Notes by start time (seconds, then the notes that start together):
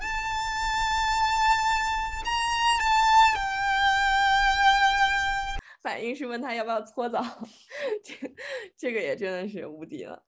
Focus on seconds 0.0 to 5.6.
0.00 A5
2.25 A#5
2.79 A5
3.34 G5